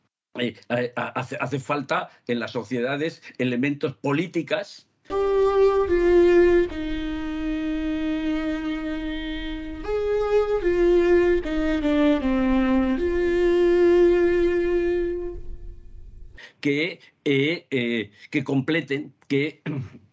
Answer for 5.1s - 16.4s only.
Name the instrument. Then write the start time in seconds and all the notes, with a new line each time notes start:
viola
5.10 G4
5.88 F4
6.70 D#4
9.83 G#4
10.62 F4
11.44 D#4
11.82 D4
12.21 C4
12.98 F4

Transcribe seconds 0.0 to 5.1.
eh, eh, hace, falta en las sociedades elementos políticas